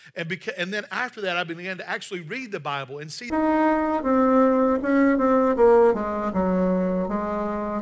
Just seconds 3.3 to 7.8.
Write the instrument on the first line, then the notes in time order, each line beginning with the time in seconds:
bassoon
3.30 D#4
4.02 C4
4.82 C#4
5.17 C4
5.56 A#3
5.93 G#3
6.33 F#3
7.08 G#3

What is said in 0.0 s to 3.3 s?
And, beca- and then after that, I began to actually read the Bible and see